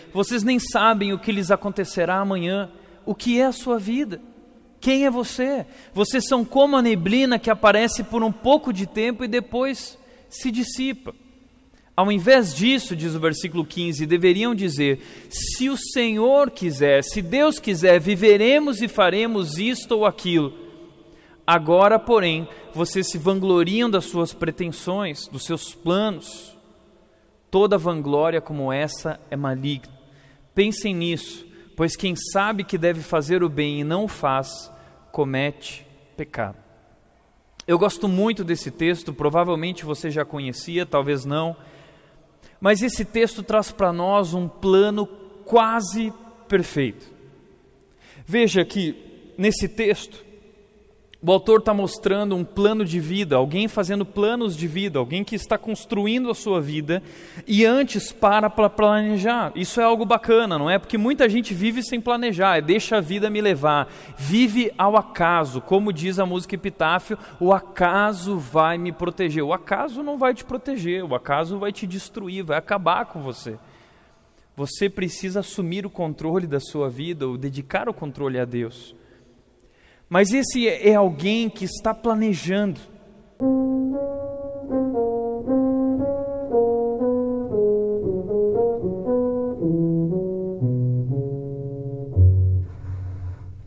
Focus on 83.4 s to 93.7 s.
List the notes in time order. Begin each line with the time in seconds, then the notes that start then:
83.40 C4
83.91 C#4
84.70 C4
84.93 A#3
85.47 C4
85.98 C#4
86.50 A#3
86.99 B3
87.50 G#3
88.04 F#3
88.27 G#3
88.54 A#3
88.82 F#3
89.05 B3
89.60 E3
90.09 F#3
90.60 B2
91.09 C#3
92.14 F#2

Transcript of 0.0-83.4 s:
Vocês nem sabem o que lhes acontecerá amanhã. O que é a sua vida? Quem é você? Vocês são como a neblina que aparece por um pouco de tempo e depois se dissipa. Ao invés disso, diz o versículo 15, deveriam dizer: se o Senhor quiser, se Deus quiser, viveremos e faremos isto ou aquilo. Agora, porém, vocês se vangloriam das suas pretensões, dos seus planos. Toda vanglória como essa é maligna. Pensem nisso, pois quem sabe que deve fazer o bem e não o faz, comete pecado. Eu gosto muito desse texto, provavelmente você já conhecia, talvez não. Mas esse texto traz para nós um plano quase perfeito. Veja que nesse texto, o autor está mostrando um plano de vida, alguém fazendo planos de vida, alguém que está construindo a sua vida e antes para para planejar. Isso é algo bacana, não é? Porque muita gente vive sem planejar, é deixa a vida me levar, vive ao acaso. Como diz a música Epitáfio, o acaso vai me proteger. O acaso não vai te proteger, o acaso vai te destruir, vai acabar com você. Você precisa assumir o controle da sua vida ou dedicar o controle a Deus. Mas esse é alguém que está planejando,